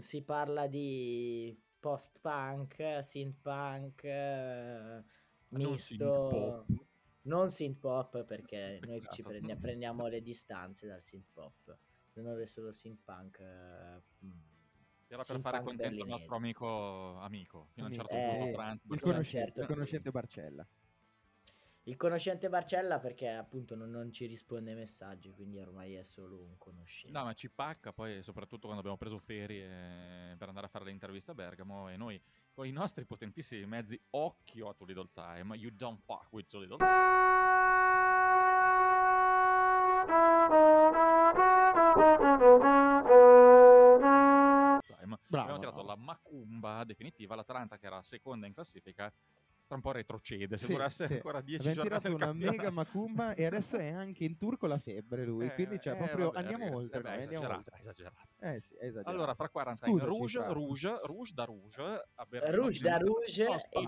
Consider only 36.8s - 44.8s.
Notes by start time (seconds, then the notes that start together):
36.80 F#4
40.08 E4
40.50 D#4
40.92 E4
41.35 F#4
41.75 E4
41.98 D#4
42.21 C#4
42.39 B3
42.61 C#4
43.07 B3
43.99 C#4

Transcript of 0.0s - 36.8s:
si parla di post-punk, synth-punk, eh, Non misto... Non synth-pop perché noi ci Peccato. prende- prendiamo le distanze dal synth-pop. Se non è solo synth-punk... eh, mm, Era per fare contento il nostro amico, amico fino a un certo Eh, punto, il Franz. Il Sì, conoscente, certo. il conoscente Barcella. Il conoscente Barcella perché appunto non, non ci risponde ai messaggi, quindi ormai è solo un conoscente. No, ma ci pacca poi, soprattutto quando abbiamo preso ferie per andare a fare le interviste a Bergamo e noi con i nostri potentissimi mezzi, occhio a Too Little Time, you don't fuck with Too Little